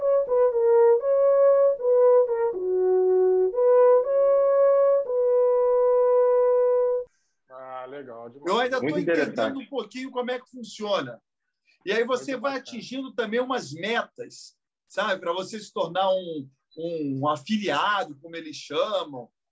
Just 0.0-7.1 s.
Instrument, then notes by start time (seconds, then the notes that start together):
horn
0.00 C#5
0.27 B4
0.52 A#4
1.00 C#5
1.78 B4
2.27 A#4
2.53 F#4
3.53 B4
4.03 C#5
5.05 B4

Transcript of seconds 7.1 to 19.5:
Ah, legal. Demais. Eu ainda estou entendendo um pouquinho como é que funciona. E aí você Muito vai bacana. atingindo também umas metas, sabe? Para você se tornar um, um afiliado, como eles chamam,